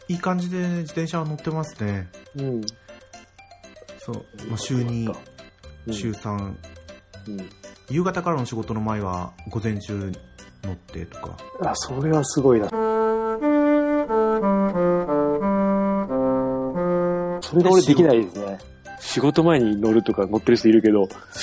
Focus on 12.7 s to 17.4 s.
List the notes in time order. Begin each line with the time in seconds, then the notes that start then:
12.71 A3
13.40 D4
14.07 A3
14.40 G3
14.72 F3
15.05 D3
15.39 G3
16.06 C3
16.73 F3